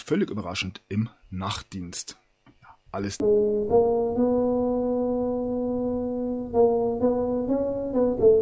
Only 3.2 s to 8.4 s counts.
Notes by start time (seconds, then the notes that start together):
3.20 G#3
3.69 A#3
4.15 B3
6.53 A#3
7.00 B3
7.47 C#4
7.93 B3
8.20 A3